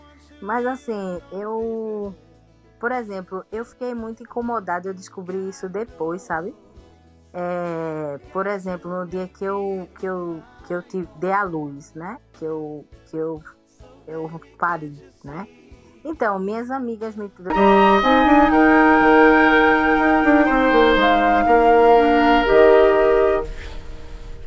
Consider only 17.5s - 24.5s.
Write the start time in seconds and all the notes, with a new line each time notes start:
17.50 G3 G4 D#5 A#5
18.02 C4 D#4 G#5
18.25 D4
18.50 D#4 A#4 G5
19.00 D#3
19.98 D#4
20.24 D4
20.45 C4 C5
20.71 A#3
20.95 G#3 F5
21.46 A#3 A#4
21.96 D4
22.45 D#3 G4 D#5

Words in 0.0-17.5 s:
Mas assim, eu. Por exemplo, eu fiquei muito incomodada, eu descobri isso depois, sabe? É, por exemplo, no dia que eu, que eu, que eu te dei a luz, né? Que eu, que eu, eu pari, né? Então, minhas amigas me,